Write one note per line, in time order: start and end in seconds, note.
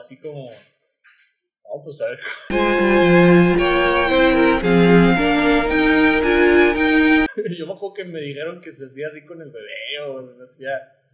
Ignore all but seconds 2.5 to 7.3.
2.50 2.77 G#3
2.50 4.06 F4
2.50 3.57 C5
2.50 3.56 G#5
2.78 3.01 G3
3.01 3.54 F3
3.57 4.09 A#3
3.57 4.09 C#5
3.57 4.63 G5
4.06 4.62 C4
4.06 4.60 E4
4.06 4.33 C5
4.33 4.60 A#4
4.61 5.15 F3
4.61 5.17 C4
4.61 5.14 G#4
4.61 5.68 F5
5.15 5.70 A#3
5.15 5.64 D4
5.15 7.26 A#4
5.64 6.17 D#4
5.64 6.22 D#4
5.64 6.21 G5
6.22 6.75 D4
6.22 6.74 F4
6.22 6.75 G#5
6.74 7.26 D#4
6.74 7.26 G5